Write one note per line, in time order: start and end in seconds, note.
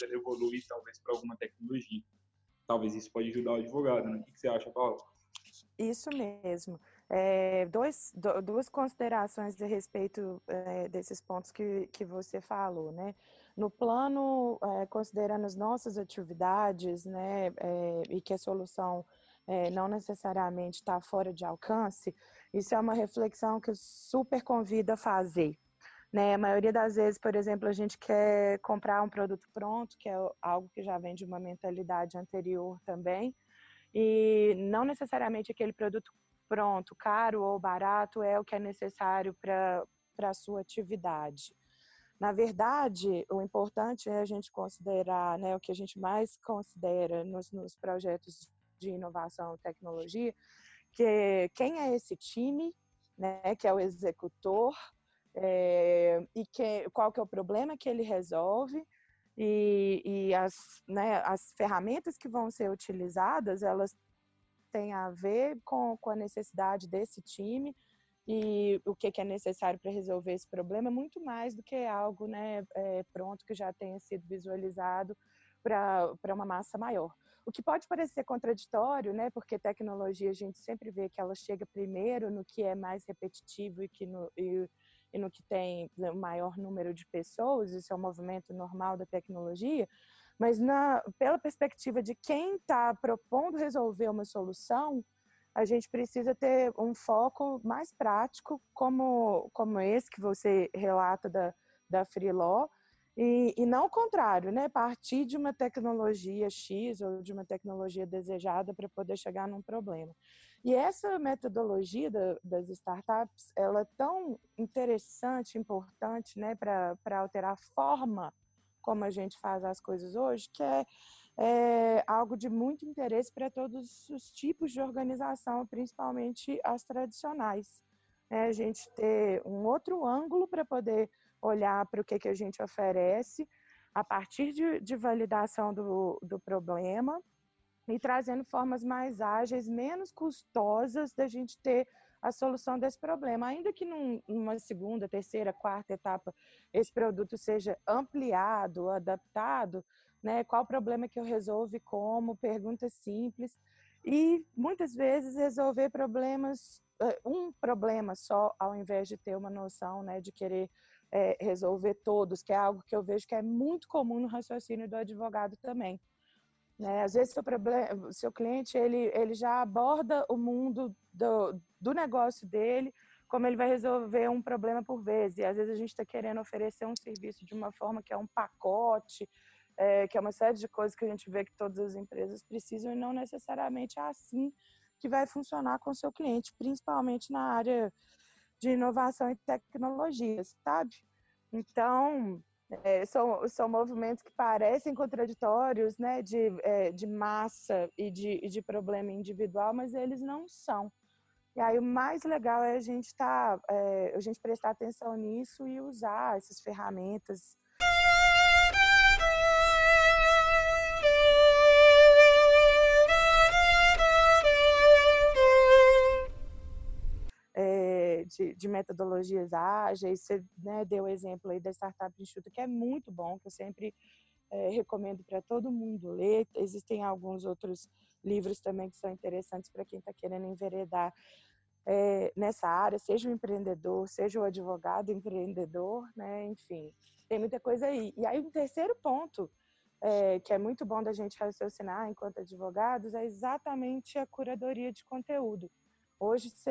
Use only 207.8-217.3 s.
207.80 208.72 F5
208.72 209.18 G5
209.19 211.02 E5
211.02 213.07 D5
213.07 213.51 E5
213.51 213.97 F5
213.97 214.43 E5
214.43 215.34 D5
215.34 216.26 C5